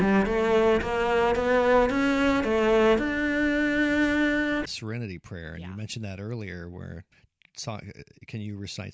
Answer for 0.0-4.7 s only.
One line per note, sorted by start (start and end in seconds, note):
0.00 0.25 G3
0.25 0.80 A3
0.81 1.35 A#3
1.35 1.89 B3
1.89 2.43 C#4
2.43 2.98 A3
2.98 4.63 D4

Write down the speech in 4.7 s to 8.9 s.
Serenity Prayer, and yeah. you mentioned that earlier. Where can you recite